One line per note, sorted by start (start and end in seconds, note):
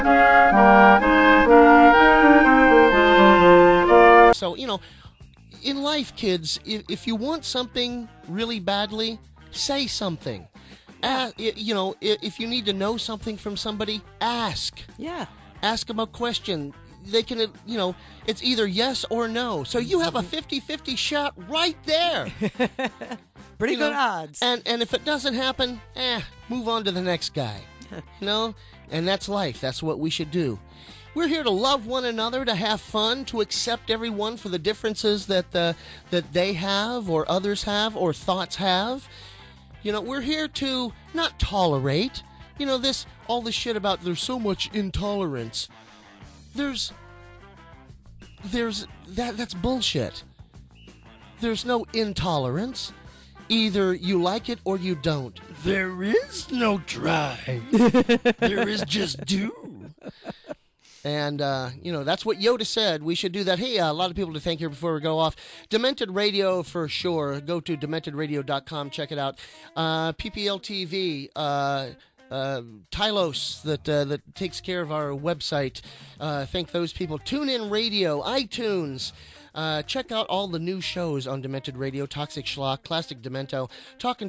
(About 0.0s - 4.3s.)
0.00 0.48 C#4
0.00 0.51 C#4
0.00 0.52 G#4
0.00 0.51 F5
0.51 0.99 G3
0.51 0.99 A#3
0.51 1.01 A#4
0.51 0.98 G5
0.98 1.44 G#3
0.98 1.45 D#4
0.98 1.49 C5
0.98 1.46 G#5
1.44 1.92 A#3
1.44 1.93 D4
1.44 2.43 A#4
1.44 1.92 F5
1.92 2.90 D#4
1.92 2.88 G5
1.99 2.21 D#4
2.21 2.44 D4
2.43 2.68 C4
2.43 3.87 C5
2.69 2.91 A#3
2.90 3.15 G#3
2.90 4.33 F4
2.90 3.86 A5
3.16 3.37 G3
3.37 3.85 F3
3.87 4.33 A#3
3.87 4.33 D5
3.87 4.33 F5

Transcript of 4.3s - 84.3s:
So, you know, in life, kids, if, if you want something really badly, say something. A- y- you know, if you need to know something from somebody, ask Yeah. ask them a question. They can, uh, you know, it's either yes or no. So you have a 50 50 shot right there. Pretty You good know, odds. And, and if it doesn't happen, eh, move on to the next guy. you know? And that's life. That's what we should do. We're here to love one another, to have fun, to accept everyone for the differences that uh, that they have, or others have, or thoughts have. You know, we're here to not tolerate. You know, this all this shit about there's so much intolerance. There's there's that that's bullshit. There's no intolerance. Either you like it or you don't. There is no try. there is just do. And, uh, you know, that's what Yoda said. We should do that. Hey, uh, a lot of people to thank here before we go off. Demented Radio for sure. Go to dementedradio.com. Check it out. Uh, PPL TV. Uh, uh, Tylos that uh, that takes care of our website. Uh, thank those people. Tune in Radio, iTunes. Uh, check out all the new shows on Demented Radio Toxic Schlock, Classic Demento, Talking